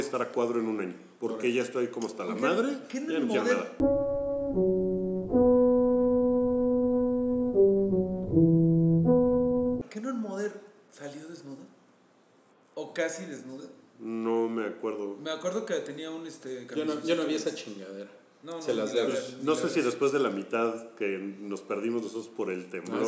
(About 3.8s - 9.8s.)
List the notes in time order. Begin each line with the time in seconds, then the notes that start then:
3.80 C#4
4.54 F#3
5.32 B3
7.53 G3
7.90 F#3
8.32 E3
9.04 B3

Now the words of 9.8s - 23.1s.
¿Qué no en Mother salió desnuda? ¿O casi desnuda? No me acuerdo. Me acuerdo que tenía un este Yo no, yo no vi esa chingadera. No, no, Se las debo. No sé si después de la mitad que nos perdimos nosotros por el temblor Ah,